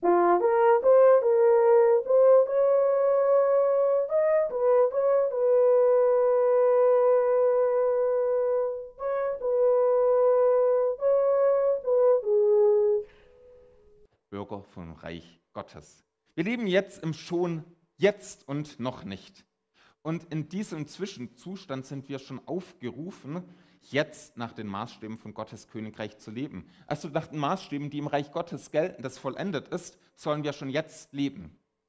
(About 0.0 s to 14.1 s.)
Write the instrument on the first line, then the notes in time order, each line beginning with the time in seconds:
horn
0.02 F4
0.40 A#4
0.82 C5
1.21 A#4
2.05 C5
2.46 C#5
4.09 D#5
4.50 B4
4.91 C#5
5.31 B4
8.98 C#5
9.41 B4
10.98 C#5
11.83 B4
12.22 G#4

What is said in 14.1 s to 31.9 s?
Bürger vom Reich Gottes. Wir leben jetzt im schon jetzt und noch nicht. Und in diesem Zwischenzustand sind wir schon aufgerufen, jetzt nach den Maßstäben von Gottes Königreich zu leben. Also nach den Maßstäben, die im Reich Gottes gelten, das vollendet ist, sollen wir schon jetzt leben.